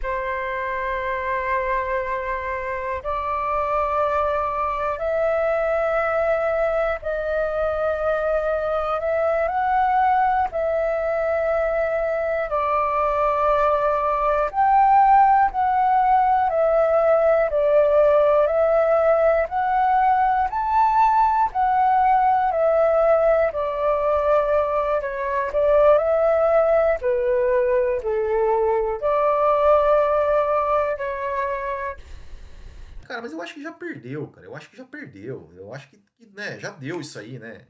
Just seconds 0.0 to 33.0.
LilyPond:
\new Staff \with { instrumentName = "flute" } { \time 4/4 \tempo 4 = 60 c''2. d''4~ | d''4 e''2 dis''4~ | dis''4 e''8 fis''4 e''4.~ | e''8 d''2 g''4 fis''8~ |
fis''8 e''4 d''4 e''4 fis''8~ | fis''8 a''4 fis''4 e''4 d''8~ | d''4 cis''8 d''8 e''4 b'4 | a'4 d''2 cis''4 | }